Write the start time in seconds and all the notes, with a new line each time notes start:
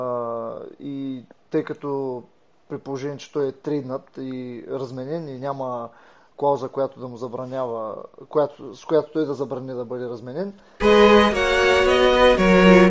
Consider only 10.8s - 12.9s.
10.80 G#3 G#4 B4 D#5
11.31 A#3 F#4 C#5 F#5
11.84 B3 D#5
12.13 B4
12.37 F#3 A#4 C#5
12.64 F4